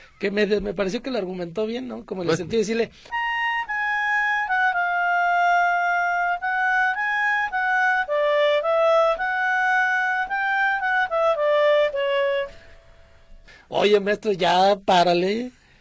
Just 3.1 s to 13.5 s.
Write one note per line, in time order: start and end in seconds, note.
3.10 3.65 A#5
3.67 4.48 G#5
4.48 4.73 F#5
4.73 6.38 F5
6.40 6.94 F#5
6.94 7.49 G#5
7.50 8.05 F#5
8.07 8.62 D5
8.62 9.17 E5
9.17 10.27 F#5
10.28 10.80 G5
10.80 11.07 F#5
11.09 11.35 E5
11.35 11.90 D5
11.92 12.48 C#5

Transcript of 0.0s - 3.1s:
que me, me pareció que lo argumentó bien, ¿no? Como en el sentido de decirle,